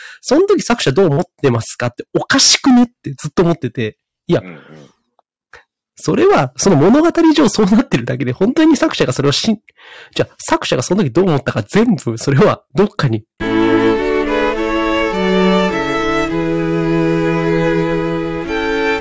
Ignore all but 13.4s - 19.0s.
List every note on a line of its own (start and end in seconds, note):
13.40 13.95 A2
13.40 13.98 C#4
13.40 13.95 E4
13.40 14.26 A4
13.95 15.11 A3
13.95 14.55 D4
13.95 14.26 F#4
14.26 14.54 G#4
14.26 14.55 B4
14.54 15.12 E4
14.54 16.27 A4
14.54 15.13 C#5
15.12 15.69 F#3
15.12 15.69 F#4
15.12 15.71 D5
15.69 16.00 C#3
15.69 19.00 E4
15.69 16.29 E5
16.01 16.30 D3
16.29 18.44 E3
16.29 18.45 G#4
16.29 18.46 B4
18.44 19.00 C#4
18.44 19.00 A4
18.44 19.00 G5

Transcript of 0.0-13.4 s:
その時作者どう思ってますかっておかしくねってずっと思ってて、うんうん。それは、その物語上そうなってるだけで、本当に作者がそれをしん、じゃあ作者がその時どう思ったか全部、それはどっかに